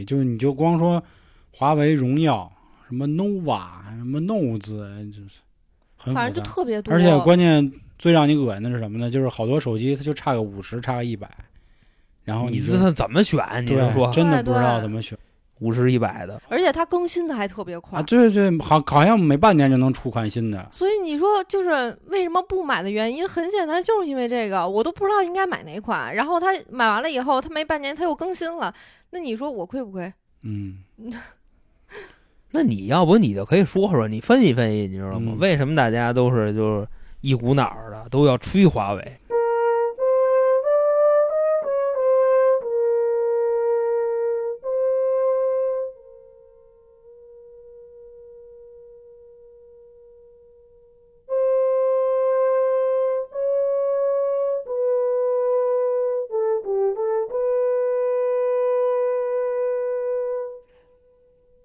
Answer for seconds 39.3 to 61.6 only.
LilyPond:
\new Staff \with { instrumentName = "horn" } { \time 4/4 \tempo 4 = 90 ais'4 c''4 d''4 dis''8 cis''8 | c''4 ais'2. | c''2 ais'2~ | ais'1~ |
ais'2 c''2~ | c''4 cis''2 b'4~ | b'4. a'8 g'8 a'8 b'4~ | b'1 | }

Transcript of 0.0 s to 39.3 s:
就是你就光说华为、荣耀、什么 nova、什么 Note，就是 很。反正就特别多。而且关键最让你恶心的是什么呢？就是好多手机它就差个五十，差个一百，然后你就这怎么选？你说真的不知道怎么选五十一百的，而且它更新的还特别快。啊！对对，好，好像每半年就能出款新的。所以你说就是为什么不买的原因，很简单，就是因为这个，我都不知道应该买哪款。然后他买完了以后，他没半年他又更新了，那你说我亏不亏？嗯，那你要不你就可以说说，你分析分析，你知道吗？嗯为什么大家都是就是一股脑儿的都要吹华为？